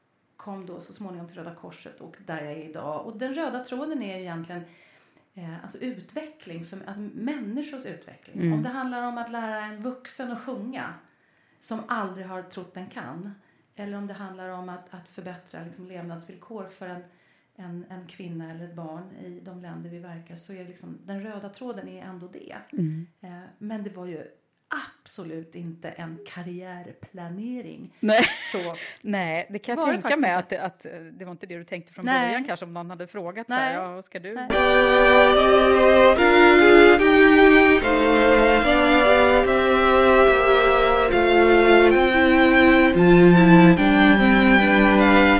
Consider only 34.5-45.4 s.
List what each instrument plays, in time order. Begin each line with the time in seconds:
34.50 cello B3, viola G4, violin D5 G5
35.35 cello C4, violin D#5
35.74 violin C5
36.16 cello D4, viola F4, violin A#4 F5
36.60 violin G#4
36.98 viola D#4, cello D#4, violin G4 G5
37.81 cello A3, violin C5 F5
38.62 cello B3, viola D4, violin D5
39.04 viola G4
39.44 cello C4, violin C5 E5
40.28 cello A#3
41.08 cello A3, viola F4, violin F5
41.90 cello C4, violin G5
42.13 viola E4
42.94 cello F3, viola F4, violin A5
43.36 viola E4
43.76 cello G3, viola D4, violin G5
44.18 viola C4
44.57 viola D4, violin B4
44.99 violin F5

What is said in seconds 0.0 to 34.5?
kom då så småningom till Röda Korset och där jag är idag. Och den röda tråden är egentligen eh, alltså utveckling, för, alltså människors utveckling. Mm. Om det handlar om att lära en vuxen att sjunga som aldrig har trott den kan. Eller om det handlar om att, att förbättra liksom, levnadsvillkor för en en, en kvinna eller ett barn i de länder vi verkar så är liksom, den röda tråden är ändå det. Mm. Eh, men det var ju absolut inte en karriärplanering. Nej, så, Nej det kan jag tänka mig att, att det var inte det du tänkte från Nej. början kanske om någon hade frågat Nej. Här, ja, ska du Nej.